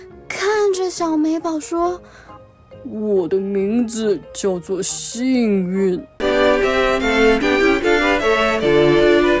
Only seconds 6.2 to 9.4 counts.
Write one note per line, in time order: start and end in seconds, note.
6.20 6.60 B3
6.20 6.61 D4
6.20 7.00 G4
6.20 6.60 D5
6.63 7.01 C4
6.63 7.41 C4
6.63 7.00 E5
7.00 7.41 A3
7.00 7.41 A4
7.00 7.40 F5
7.41 7.61 B3
7.41 7.60 D4
7.41 7.81 G4
7.41 7.81 G5
7.60 7.81 C#4
7.60 7.80 E4
7.81 8.22 D4
7.81 7.99 F4
7.81 8.01 A4
7.81 8.19 F5
7.99 8.19 G4
7.99 8.21 B4
8.19 8.62 A3
8.19 8.61 A4
8.19 8.60 C#5
8.19 8.59 E5
8.60 8.99 D3
8.60 9.40 F4
8.60 9.20 A4
8.60 9.40 D5
8.99 9.39 D4
9.22 9.40 B4